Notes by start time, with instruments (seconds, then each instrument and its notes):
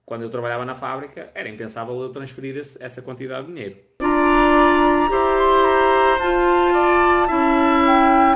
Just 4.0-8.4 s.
4.00 bassoon D4, clarinet F4, oboe D5, flute A#5
5.08 bassoon E4, clarinet G4, oboe C5
5.37 flute C6
5.64 flute A#5
6.18 bassoon F4, clarinet F4, flute A5
6.73 oboe D5
7.27 bassoon C#4, clarinet E4, oboe E5
7.86 flute G5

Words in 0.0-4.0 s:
quando eu trabalhava na fábrica, era impensável eu transferir essa quantidade de dinheiro.